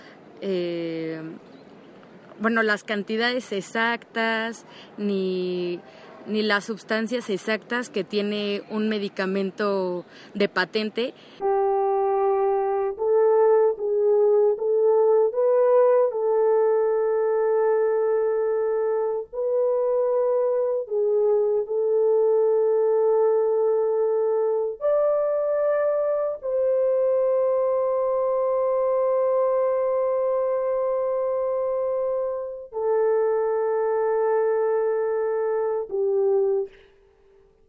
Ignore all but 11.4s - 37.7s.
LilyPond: \new Staff \with { instrumentName = "horn" } { \time 4/4 \tempo 4 = 76 g'2 a'4 gis'4 | a'4 b'4 a'2~ | a'2 b'2 | gis'4 a'2.~ |
a'4 d''2 c''4~ | c''1~ | c''2. a'4~ | a'2. g'4 | }